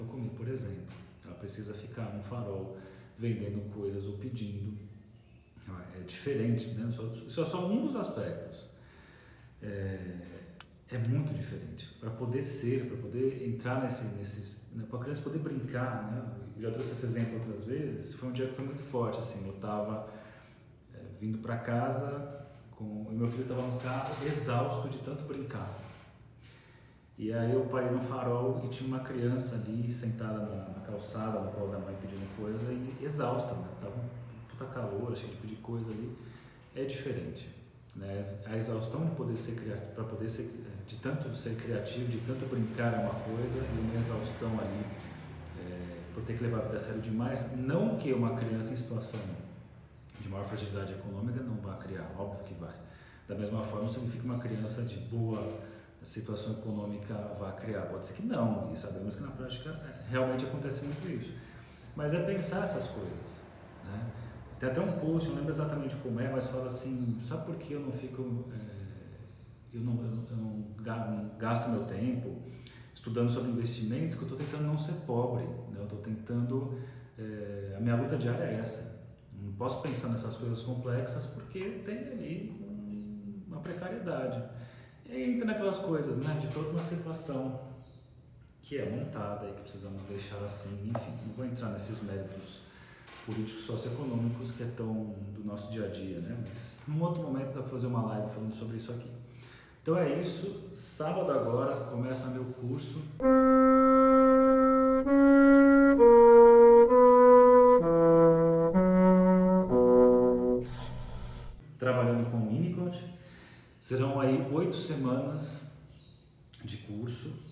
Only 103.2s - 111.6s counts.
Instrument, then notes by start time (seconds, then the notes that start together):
bassoon
103.20 C4
105.04 C#4
105.97 A#3
106.86 B3
107.79 E3
108.72 F#3
109.67 B2